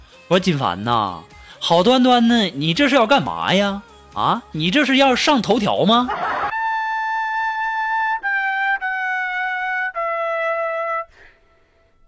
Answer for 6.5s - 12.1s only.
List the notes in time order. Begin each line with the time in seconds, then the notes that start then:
6.50 A5
8.22 G5
8.81 F#5
9.94 E5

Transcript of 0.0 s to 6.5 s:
：“我说锦凡呐，好端端的，你这是要干嘛呀？啊，你这是要上头条吗？